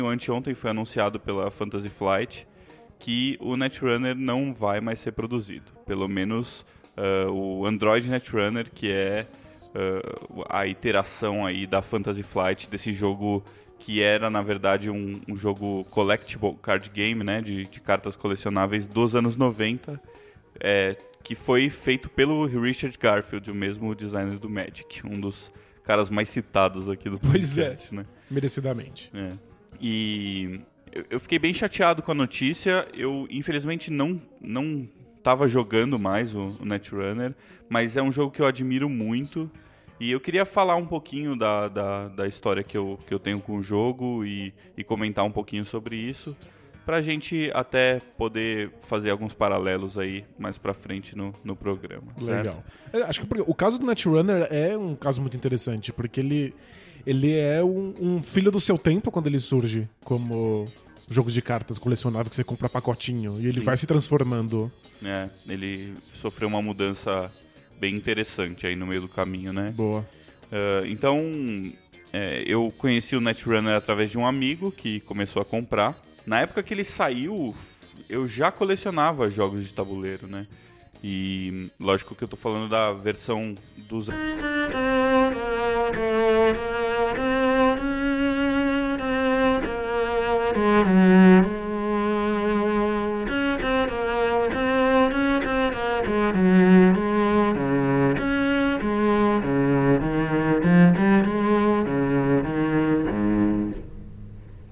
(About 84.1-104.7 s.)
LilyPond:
\new Staff \with { instrumentName = "cello" } { \time 4/4 \tempo 4 = 98 dis'8 d'8 c'4 ais4 a4 | ais4 c'4 cis'2 | c'4 ais4. gis8 fis4 | gis2. cis'8 c'8 |
ais4 c'4 cis'8 c'8 ais8 gis8 | fis4 gis4 cis4 cis'4 | gis4 cis4 dis4 f8 g8 | gis4 cis4 dis4 gis,4 | }